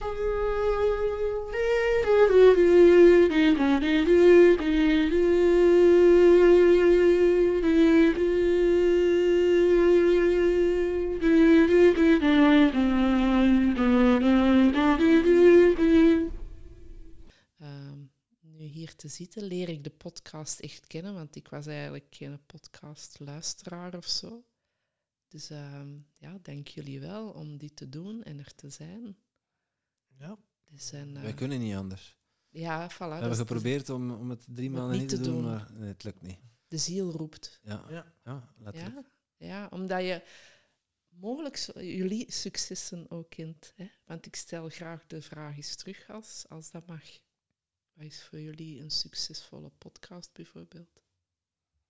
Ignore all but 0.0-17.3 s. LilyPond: \new Staff \with { instrumentName = "viola" } { \time 4/4 \tempo 4 = 118 gis'2. ais'4 | gis'8 fis'8 f'4. dis'8 cis'8 dis'8 | f'4 dis'4 f'2~ | f'2. e'4 |
f'1~ | f'2 e'4 f'8 e'8 | d'4 c'2 b4 | c'4 d'8 e'8 f'4 e'4 | }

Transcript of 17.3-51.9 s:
ehm, nu hier te zitten, leer ik de podcast echt kennen, want ik was eigenlijk geen podcastluisteraar of zo. Dus ehm, ja, dank jullie wel om dit te doen en er te zijn. Ja. Dus, en, eh, Wij kunnen niet anders. ja, voilà. we hebben geprobeerd om, om het drie maanden niet niet te te doen, doen. maar nee, het lukt niet. De ziel roept. Ja, ja. Ja. letterlijk. Ja, ja, omdat je mogelijk jullie successen ook kent. Hè? Want ik stel graag de vraag eens terug als, als dat mag. Wat is voor jullie een succesvolle podcast bijvoorbeeld?